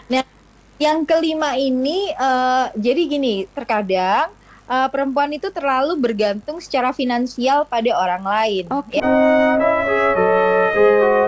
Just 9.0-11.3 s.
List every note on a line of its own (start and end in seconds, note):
9.00 9.57 C4
9.00 9.58 D#4
9.00 9.83 D#5
9.00 9.58 F#5
9.57 10.14 C#4
9.57 9.86 E4
9.57 10.15 E5
9.83 10.15 G#4
9.83 10.69 C#5
10.14 10.72 F#3
10.14 10.72 A4
10.14 11.28 D#5
10.73 11.28 G#3
10.73 11.00 G#4
10.73 11.28 C5
11.00 11.28 F#4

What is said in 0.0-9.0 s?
nah yang kelima ini uh, jadi gini, terkadang uh, perempuan itu terlalu bergantung secara finansial pada orang lain okay.